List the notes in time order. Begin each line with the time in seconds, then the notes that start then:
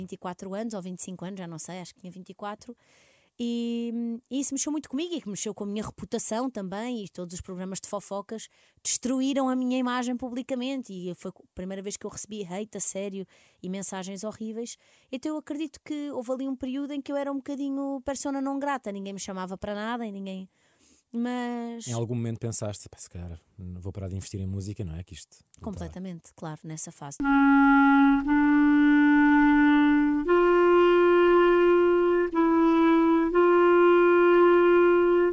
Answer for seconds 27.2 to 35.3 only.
27.20 C#4
28.24 D4
30.25 F4
32.32 E4
33.31 F4